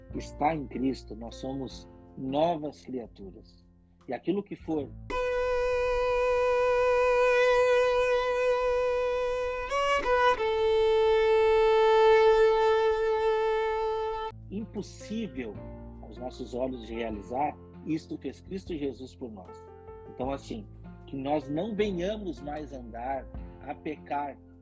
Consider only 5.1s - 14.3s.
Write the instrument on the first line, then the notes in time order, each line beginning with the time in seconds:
violin
5.10 B4
9.69 C#5
10.04 B4
10.37 A4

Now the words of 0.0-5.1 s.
está em Cristo, nós somos novas criaturas. E aquilo que for